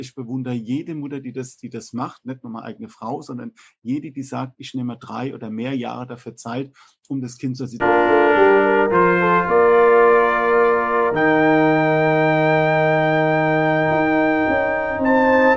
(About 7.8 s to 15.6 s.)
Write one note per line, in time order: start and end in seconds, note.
7.80 8.08 A#3
7.80 8.90 D4
7.80 8.34 F4
7.80 8.91 A#4
8.08 8.35 A3
8.35 8.91 G3
8.35 8.63 G4
8.65 9.19 A#4
8.90 9.46 F3
8.90 11.13 F4
8.90 9.47 C5
9.19 9.46 A4
9.46 11.11 A#3
9.46 15.02 A#4
9.46 11.14 D5
11.11 13.89 D#3
11.11 15.57 D#4
11.11 15.03 G5
13.90 14.46 D#4
14.48 14.98 C#4
14.98 15.54 C4
14.98 15.57 C5
14.98 15.57 A5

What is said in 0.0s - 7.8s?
Ich bewundere jede Mutter, die das, die das macht, nicht nur meine eigene Frau, sondern jede, die sagt, ich nehme drei oder mehr Jahre dafür Zeit, um das Kind zu erziehen.